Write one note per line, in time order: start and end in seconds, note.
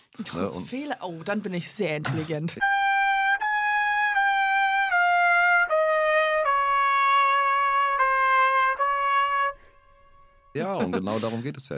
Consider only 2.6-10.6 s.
2.60 3.37 G5
3.40 4.15 G#5
4.15 4.90 G5
4.90 5.67 F5
5.69 6.44 D#5
6.44 7.98 C#5
7.98 8.75 C5
8.77 9.54 C#5